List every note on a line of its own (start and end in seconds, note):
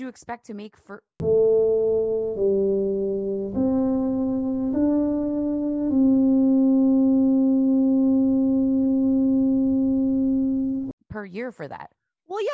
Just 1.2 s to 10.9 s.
1.20 2.36 A3
2.36 3.53 G3
3.54 4.72 C4
4.73 5.90 D4
5.90 10.90 C4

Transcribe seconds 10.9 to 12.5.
per year for that? Well, yeah,